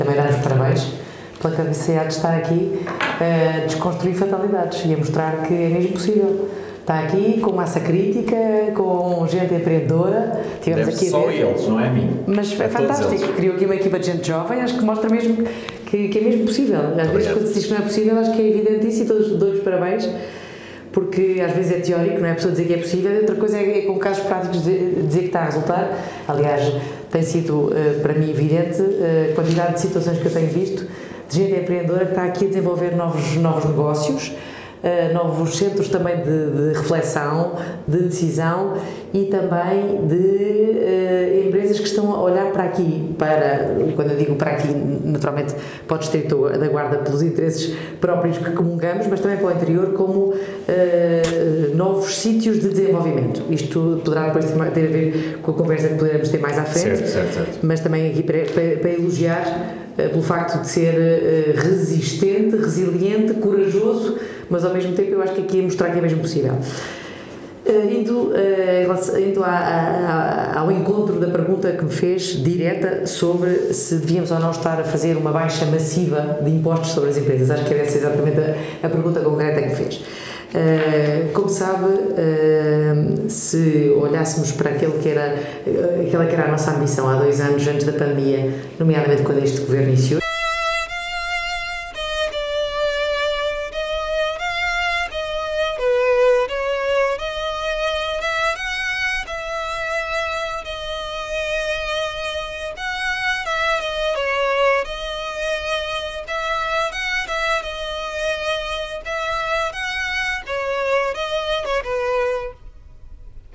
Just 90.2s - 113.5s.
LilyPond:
\new Staff \with { instrumentName = "violin" } { \time 4/4 \tempo 4 = 86 e''4 f''4. dis''8 d''4~ | d''4 dis''4 f''4 dis''4 | b'4 cis''4 dis''4. e''8 | fis''4 e''2 dis''4~ |
dis''2 fis''4 e''8 dis''8 | cis''4 dis''2 e''4 | fis''8 e''8 dis''2 e''4 | fis''4 cis''4 dis''8. cis''16 b'4 | }